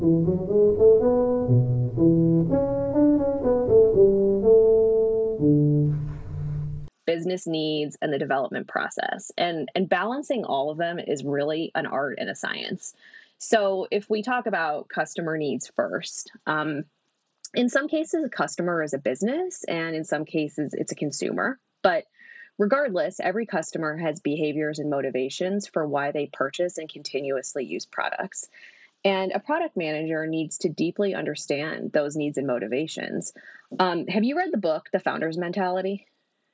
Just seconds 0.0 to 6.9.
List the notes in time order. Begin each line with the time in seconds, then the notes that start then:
0.00 E3
0.25 F#3
0.48 G#3
0.78 A3
1.00 B3
1.47 B2
1.96 E3
2.49 C#4
2.93 D4
3.17 C#4
3.43 B3
3.68 A3
3.94 G3
4.42 A3
5.39 D3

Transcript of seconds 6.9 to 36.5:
business needs, and the development process. And and balancing all of them is really an art and a science. So, if we talk about customer needs first. Um, in some cases, a customer is a business, and in some cases, it's a consumer. But Regardless, every customer has behaviors and motivations for why they purchase and continuously use products. And a product manager needs to deeply understand those needs and motivations. Um, have you read the book, The Founder's Mentality?